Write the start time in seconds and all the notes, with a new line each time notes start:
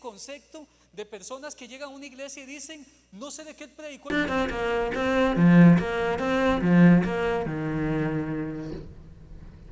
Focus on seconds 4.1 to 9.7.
4.10 D4
4.28 C4
4.49 A#3
4.94 C4
5.36 F3
5.78 A#3
6.19 C4
6.61 F3
7.04 A#3
7.45 D#3